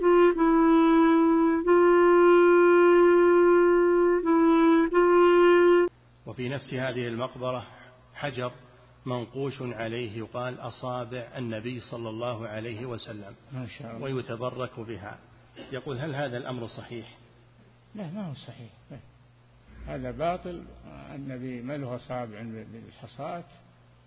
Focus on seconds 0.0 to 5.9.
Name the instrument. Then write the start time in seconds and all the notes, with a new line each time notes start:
clarinet
0.00 F4
0.34 E4
1.63 F4
4.22 E4
4.91 F4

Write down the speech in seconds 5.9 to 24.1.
وفي نفس هذه المقبرة حجر منقوش عليه يقال أصابع النبي صلى الله عليه وسلم ما شاء الله. ويتبرك بها. يقول هل هذا الأمر صحيح؟ لا ما هو صحيح. هذا باطل. النبي ما له أصابع بالحصاة